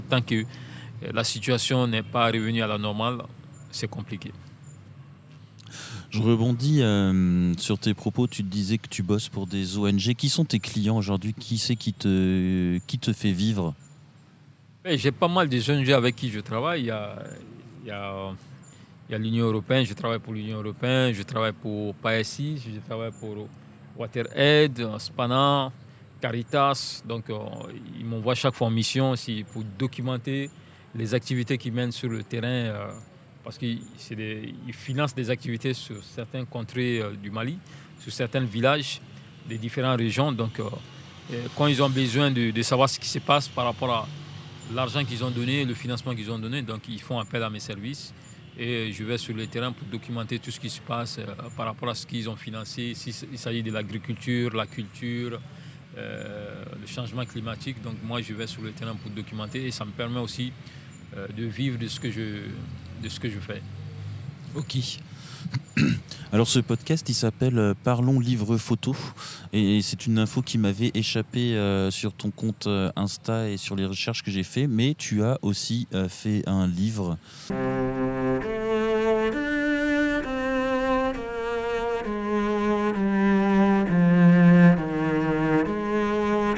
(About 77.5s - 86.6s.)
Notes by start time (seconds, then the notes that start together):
77.50 C3
78.42 A3
79.32 D4
80.24 C4
81.14 A#3
82.04 G#3
82.94 G3
83.88 F3
84.76 D#3
85.65 G#3